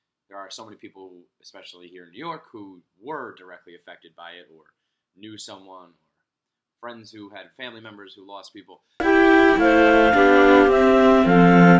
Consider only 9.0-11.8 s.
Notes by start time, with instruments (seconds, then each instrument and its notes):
9.00 viola E4, cello E4, clarinet G4 G5
9.57 cello A3, clarinet C5 F5
10.12 cello B3, viola D4, clarinet G4
10.67 cello C4, viola C4, clarinet E5
11.25 cello F3, clarinet A4 F5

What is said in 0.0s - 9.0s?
there are so many people, especially here in New York, who were directly affected by it or knew someone or friends who had family members who lost people.